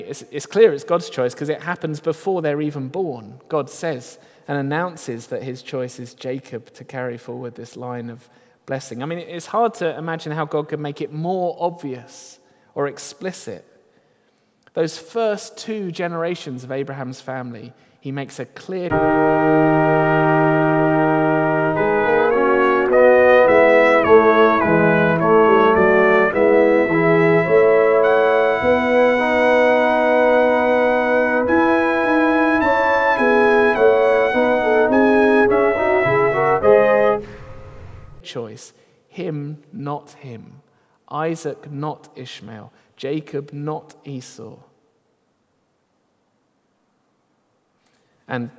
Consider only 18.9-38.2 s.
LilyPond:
<<
  \new Staff \with { instrumentName = "trumpet" } { \time 4/4 \tempo 4 = 105 ais'1~ | ais'4 b'4 cis''4 dis''4 | e''4 cis''4 b'4 cis''4 | d''4 e''2. |
fis''1~ | fis''2 gis''2 | a''4 gis''4 fis''2 | gis''4 e''2 dis''4 | }
  \new Staff \with { instrumentName = "horn" } { \time 4/4 g'1~ | g'4 gis'4 fis'2 | e'1 | fis'4 e'4 gis'4 cis''4~ |
cis''4 b'2.~ | b'1 | cis''4 gis'4 cis''4 b'8 a'8 | gis'4. fis'8 gis'8 ais'8 c''4 | }
  \new Staff \with { instrumentName = "trombone" } { \time 4/4 dis'1~ | dis'2 cis'4 b4~ | b4 a4 gis4 a4~ | a4 b4 e'2~ |
e'2 dis'2~ | dis'2 e'2~ | e'2. dis'4~ | dis'4 cis'8 dis'8 e'8 fis'8 gis'4 | }
  \new Staff \with { instrumentName = "tuba" } { \time 4/4 dis1~ | dis4 gis8 ais4. b4 | gis4 a4 e4 a8 g8 | fis4 gis4 e4 a4~ |
a4 b2.~ | b2 e'4 dis'4 | cis'4 b4 a4 b4 | c'4 cis'4 cis4 gis4 | }
>>